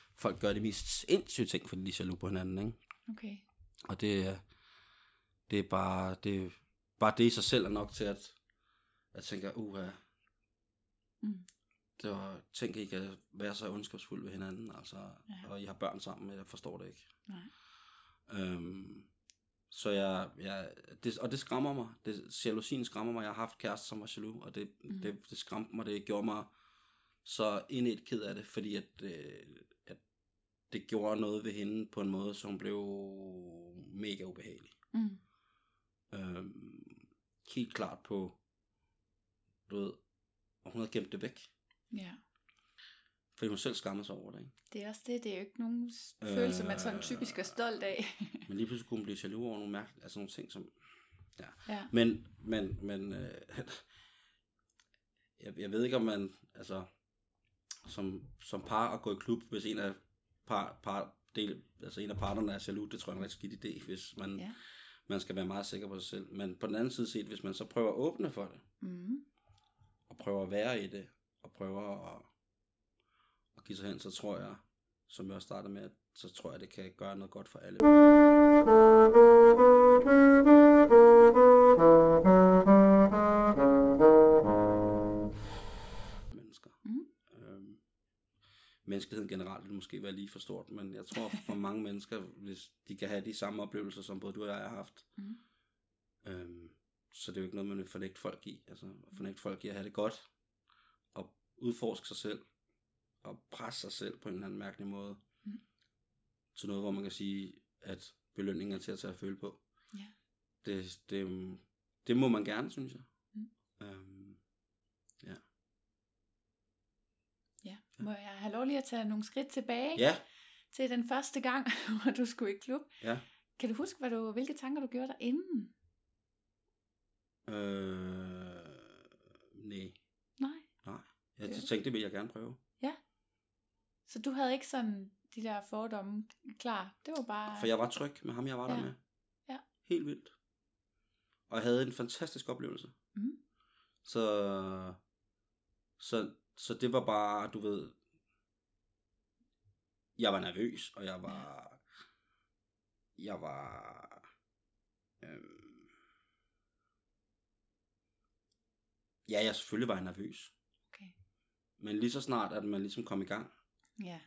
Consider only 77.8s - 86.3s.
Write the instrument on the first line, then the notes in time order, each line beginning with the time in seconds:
bassoon
77.80 D4
78.65 A3
79.12 A#3
79.55 B3
80.05 C#4
80.44 D4
80.89 A#3
81.32 B3
81.76 E3
82.24 F#3
82.65 G3
83.10 G#3
83.55 C#3
83.98 D#3
84.42 G#2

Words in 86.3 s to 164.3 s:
mennesker. Mm. Øhm, menneskeheden generelt vil måske være lige for stort, men jeg tror for mange mennesker, hvis de kan have de samme oplevelser, som både du og jeg har haft, Mm. Øhm, så det er jo ikke noget, man vil fornægte folk i. Altså at fornægte folk i at have det godt, og udforske sig selv, og presse sig selv på en eller anden mærkelig måde, Mm. til noget, hvor man kan sige, at belønningen er til at tage at føle på. Ja. Det, det, det må man gerne, synes jeg. Mm. Øhm, Ja. Må jeg have lov lige at tage nogle skridt tilbage ja, til den første gang, hvor du skulle i klub? ja. Kan du huske, hvad du, hvilke tanker du gjorde der inden? Øh, nej, Nej. nej. Jeg Ja. tænkte, det vil jeg gerne prøve. Så du havde ikke sådan de der fordomme klar? Det var bare... For jeg var tryg med ham, jeg var Ja. der med. Ja. Helt vildt. Og jeg havde en fantastisk oplevelse. Mm. Så, så, så det var bare, du ved, jeg var nervøs, og jeg var, jeg var, øhm, ja, jeg selvfølgelig var jeg nervøs. Okay. Men lige så snart, at man ligesom kom i gang, Ja.